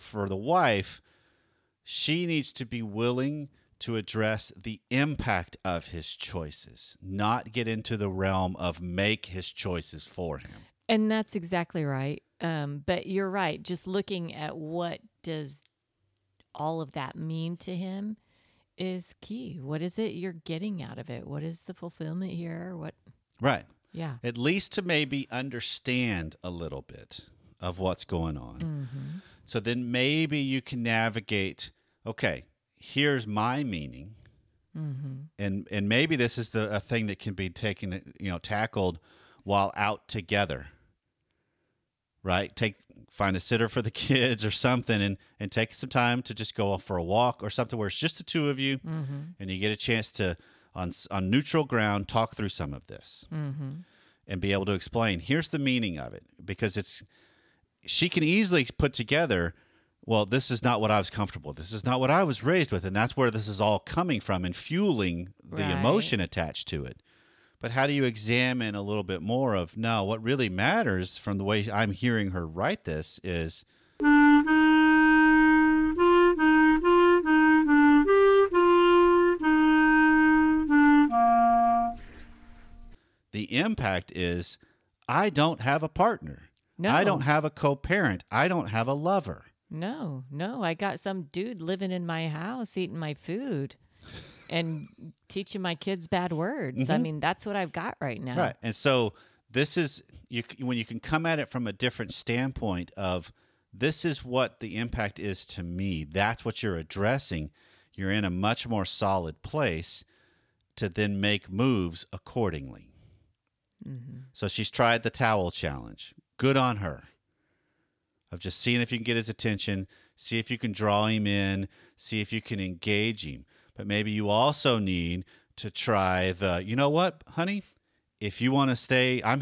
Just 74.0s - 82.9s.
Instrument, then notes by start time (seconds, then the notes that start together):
clarinet
74.00 D4
74.43 D#4
75.95 F4
76.35 D#4
76.81 F4
77.22 D#4
77.64 D4
78.05 G4
78.51 F4
79.40 D#4
80.66 D4
81.08 A#3